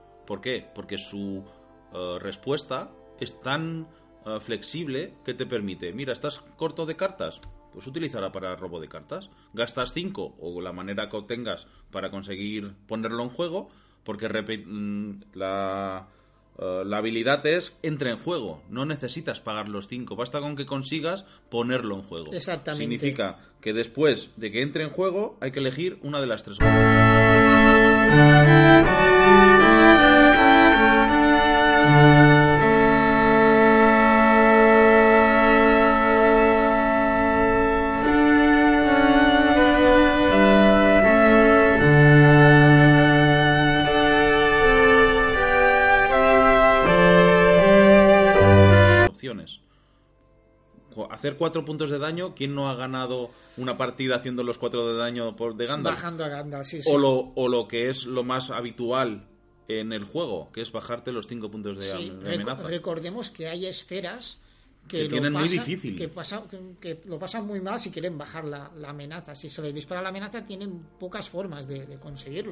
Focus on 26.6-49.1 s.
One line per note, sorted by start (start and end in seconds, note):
26.60 27.34 A2
26.60 28.09 C#4
26.60 28.85 A4
26.60 28.09 E5
27.34 28.09 A3
28.09 28.84 D3
28.09 28.45 D4
28.09 28.46 F#5
28.45 28.82 E4
28.45 28.85 G5
28.85 29.22 F#3
28.85 29.59 F#4
28.85 30.35 D5
28.85 29.59 A5
29.22 29.59 G3
29.59 29.98 A3
29.59 29.96 E4
29.59 31.08 G5
29.96 30.35 B3
29.96 30.34 D4
30.35 30.72 C#4
30.35 30.73 E4
30.35 39.54 A4
30.72 31.09 A3
30.72 31.08 C#4
31.08 32.58 D4
31.08 31.83 D4
31.08 32.58 F#5
31.83 32.58 D3
32.59 38.04 A3
32.59 38.02 C#4
32.59 38.04 E5
38.02 41.02 D4
38.02 38.82 D4
38.02 40.30 F#5
38.82 39.55 C#4
39.54 40.30 B3
39.54 41.02 B4
40.30 41.04 G3
40.30 41.80 E5
41.02 41.79 A3
41.02 41.79 C#4
41.02 43.83 A4
41.79 43.86 D3
41.79 43.84 D4
41.79 45.36 F#5
43.84 44.60 D4
43.84 45.34 A4
43.84 46.08 D5
44.60 45.34 C4
45.34 46.09 B3
45.34 46.84 G4
45.34 46.11 G5
46.08 46.84 C4
46.08 48.33 C5
46.08 46.85 E5
46.85 47.60 F3
46.85 47.58 A4
46.85 49.07 D5
47.58 48.35 G3
47.58 48.70 G4
48.33 49.07 G2
48.33 49.07 B4
48.70 49.07 F4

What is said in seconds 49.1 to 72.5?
opciones. Hacer cuatro puntos de daño, ¿quién no ha ganado una partida haciendo los cuatro de daño por de Gandalf? Bajando a Gandalf, sí, sí. O lo, o lo que es lo más habitual en el juego, que es bajarte los cinco puntos de, Sí, amenaza. recordemos que hay esferas que, Que lo tienen muy difícil. Que, pasa- que- que lo pasan muy mal si quieren bajar la, la amenaza. Si se les dispara la amenaza, tienen pocas formas de, de conseguirlo.